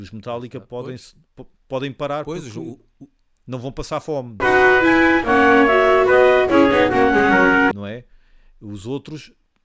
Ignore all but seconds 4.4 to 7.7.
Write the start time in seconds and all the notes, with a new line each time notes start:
4.40 D#4 F#4 B4 F#5
4.80 E4 G#5
5.24 A#3 C#4 C#5 F#5
5.66 F#4 E5
6.06 B3 B4 D#5
6.48 C#4 E4 G#4 C#5
6.71 B3 D#4
6.89 A#3 C#4 F#4 F#5
7.13 G#3 G#4
7.30 F#3 A#4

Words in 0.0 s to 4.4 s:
os Metallica podem, podem parar pois, porque o, o... não vão passar fome,